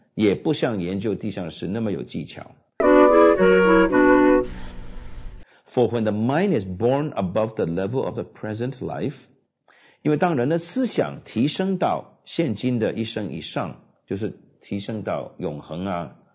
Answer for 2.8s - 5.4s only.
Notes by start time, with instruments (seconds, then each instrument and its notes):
2.80 bassoon B3, clarinet D4 F#4, flute D5
3.08 clarinet E4 G#4
3.34 bassoon F#3, clarinet F#4 A#4, flute C#5
3.64 clarinet E4
3.88 bassoon B2, clarinet D4 F#4, flute B4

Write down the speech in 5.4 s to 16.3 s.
For when the mind is born above the level of the present life，因为当人的思想提升到现今的一生以上，就是提升到永恒啊